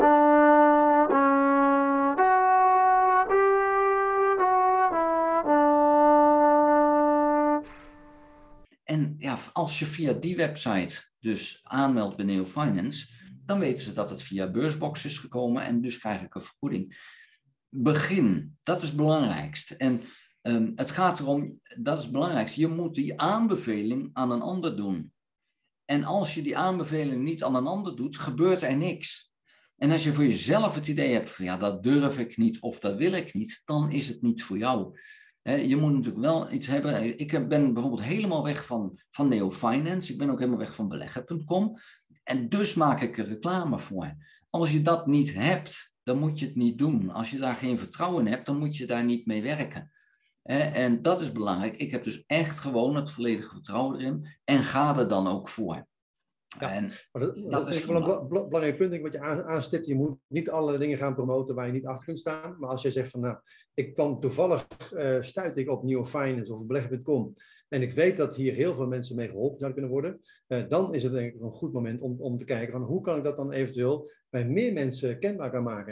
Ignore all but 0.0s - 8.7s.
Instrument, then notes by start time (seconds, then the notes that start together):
trombone
0.00 D4
1.11 C#4
2.17 F#4
3.29 G4
4.38 F#4
4.91 E4
5.44 D4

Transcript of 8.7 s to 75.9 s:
en ja, als je via die website dus aanmeldt bij Neo Finance, dan weten ze dat het via Beursbox is gekomen en dus krijg ik een vergoeding. Begin, dat is het belangrijkste. En um, het gaat erom, dat is het belangrijkste, je moet die aanbeveling aan een ander doen. En als je die aanbeveling niet aan een ander doet, gebeurt er niks. En als je voor jezelf het idee hebt van ja, dat durf ik niet of dat wil ik niet, dan is het niet voor jou je moet natuurlijk wel iets hebben. Ik ben bijvoorbeeld helemaal weg van, van Neo Finance. Ik ben ook helemaal weg van beleggen.com. En dus maak ik er reclame voor. Als je dat niet hebt, dan moet je het niet doen. Als je daar geen vertrouwen in hebt, dan moet je daar niet mee werken. En dat is belangrijk. Ik heb dus echt gewoon het volledige vertrouwen erin en ga er dan ook voor. Ja, en dat, is wel een belangrijk punt wat je aanstipt. Je moet niet alle dingen gaan promoten waar je niet achter kunt staan. Maar als je zegt van nou, ik kwam toevallig, uh, stuit ik op Neo Finance of beleggen.com. En ik weet dat hier heel veel mensen mee geholpen zouden kunnen worden. Uh, dan is het denk ik een goed moment om, om te kijken van hoe kan ik dat dan eventueel bij meer mensen kenbaar gaan maken.